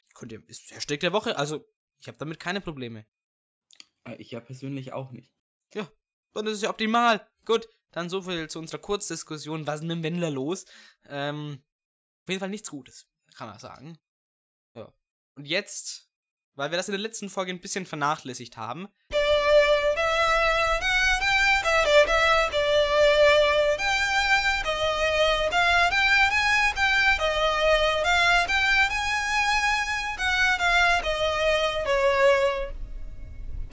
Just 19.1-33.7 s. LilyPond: \new Staff \with { instrumentName = "violin" } { \time 4/4 \tempo 4 = 141 d''2 e''2 | fis''4 g''4 e''8 d''8 e''4 | d''2. g''4~ | g''4 dis''2 f''4 |
g''4 gis''4 g''4 dis''4~ | dis''4 f''4 g''4 gis''4~ | gis''2 fis''4 f''4 | dis''2 cis''2 | }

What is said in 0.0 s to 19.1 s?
Könnt ihr, ist Hashtag der Woche, also ich habe damit keine Probleme. Äh, Ich ja persönlich auch nicht. Ja, dann ist es ja optimal. Gut, dann so viel zu unserer Kurzdiskussion. Was ist mit dem Wendler los? Ähm, jeden Fall nichts Gutes, kann man sagen. Ja. Und jetzt, weil wir das in der letzten Folge ein bisschen vernachlässigt haben,